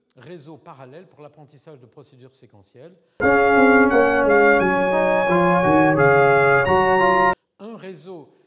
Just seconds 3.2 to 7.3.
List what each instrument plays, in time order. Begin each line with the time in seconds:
3.20 tuba C#4, trombone C#4, horn G#4, trumpet F5
3.56 tuba C4
3.89 tuba A#3, horn C#5, trumpet F#5
4.24 tuba G#3, trumpet F5
4.59 tuba F#3, trumpet G#5
4.91 trombone D#4
5.27 tuba F3, trombone F4
5.63 tuba D#3, trombone F#4
5.96 tuba C#3, trombone G#4, trumpet F5
6.65 tuba F#3, trombone F#4, trumpet A#5
6.99 trombone F4